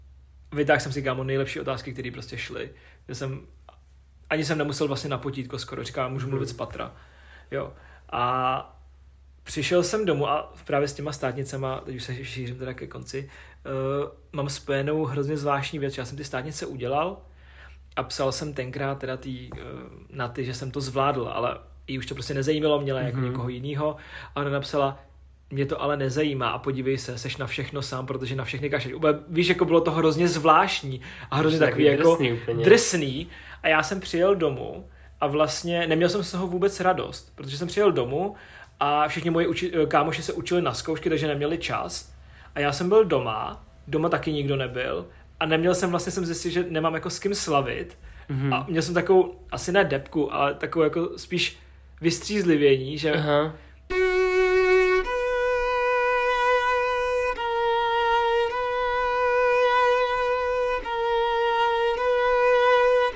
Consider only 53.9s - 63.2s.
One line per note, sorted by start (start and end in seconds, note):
53.90 55.04 F#4
55.04 57.35 B4
57.36 58.49 A#4
58.49 60.80 B4
60.83 61.97 A#4
61.97 63.12 B4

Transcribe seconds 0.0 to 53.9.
vytáhl jsem si kámo nejlepší otázky, které prostě šly že jsem, ani jsem nemusel vlastně na potítko skoro, říkám, můžu mluvit z patra. Jo. A přišel jsem domů a právě s těma státnicema, teď už se šířím teda ke konci, uh, mám spojenou hrozně zvláštní věc. Já jsem ty státnice udělal a psal jsem tenkrát teda tý, uh, na ty, že jsem to zvládl, ale i už to prostě nezajímalo, měla jako mm-hmm. někoho jiného. A ona napsala, mě to ale nezajímá a podívej se, seš na všechno sám, protože na všechny kašeš. Víš, jako bylo to hrozně zvláštní a hrozně takový, takový jako drsný, drsný. A já jsem přijel domů a vlastně neměl jsem z toho vůbec radost, protože jsem přijel domů a všichni moji uči- kámoši se učili na zkoušky, takže neměli čas. A já jsem byl doma, doma taky nikdo nebyl a neměl jsem vlastně jsem zjistil, že nemám jako s kým slavit. Mm-hmm. A měl jsem takovou, asi ne depku, ale takovou jako spíš vystřízlivění, že Aha